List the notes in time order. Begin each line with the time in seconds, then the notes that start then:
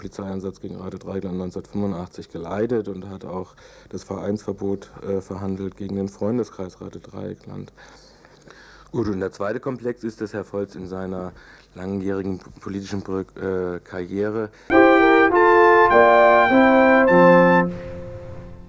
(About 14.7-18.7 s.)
14.70 E4 G4 C5 G5
15.00 A#4
15.30 F4 A4 A5
15.89 A#3 D5 G5
16.48 C4 E4 C5
17.06 F3 C4 A5